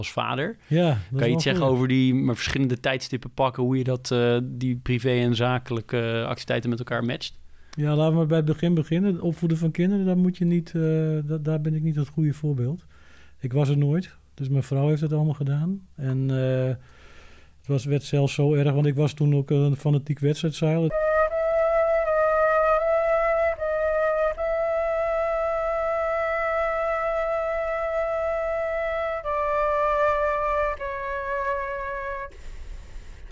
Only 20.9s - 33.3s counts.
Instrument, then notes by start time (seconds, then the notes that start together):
flute
20.90 D#5
21.29 E5
22.05 D#5
22.78 E5
23.57 D#5
24.36 E5
29.23 D5
30.78 C#5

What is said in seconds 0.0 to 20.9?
als vader? Ja, kan je iets zeggen goed. over die maar verschillende tijdstippen pakken? Hoe je dat, eh, die privé- en zakelijke activiteiten met elkaar matcht? Ja, laten we bij het begin beginnen. Het opvoeden van kinderen, daar, moet je niet, eh, da- daar ben ik niet het goede voorbeeld. Ik was er nooit, dus mijn vrouw heeft het allemaal gedaan. En eh, het was, werd zelfs zo erg, want ik was toen ook een fanatiek wedstrijdzeiler.